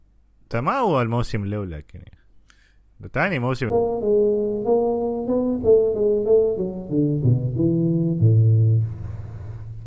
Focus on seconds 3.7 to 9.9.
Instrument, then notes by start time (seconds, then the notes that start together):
tuba
3.70 A#3
4.01 G#3
4.64 A#3
5.27 B3
5.64 A3
5.95 G#3
6.25 A3
6.57 F#3
6.89 D3
7.23 B2
7.55 E3
8.19 A2